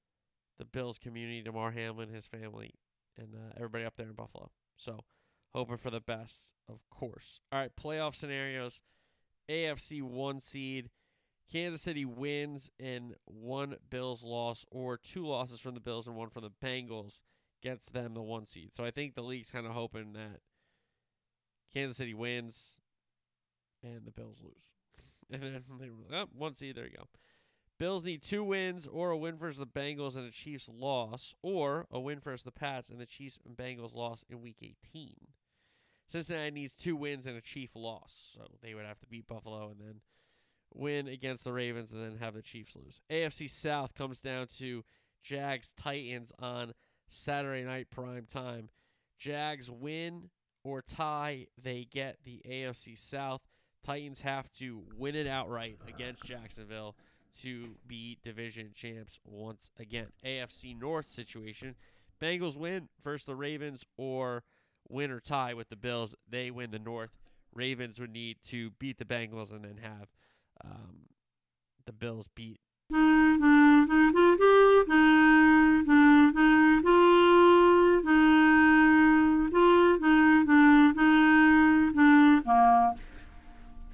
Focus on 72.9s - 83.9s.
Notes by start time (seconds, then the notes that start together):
72.90 D#4
73.39 D4
73.86 D#4
74.13 F4
74.37 G4
74.86 D#4
75.84 D4
76.32 D#4
76.82 F4
78.03 D#4
79.51 F4
79.98 D#4
80.45 D4
80.94 D#4
81.93 D4
82.45 A#3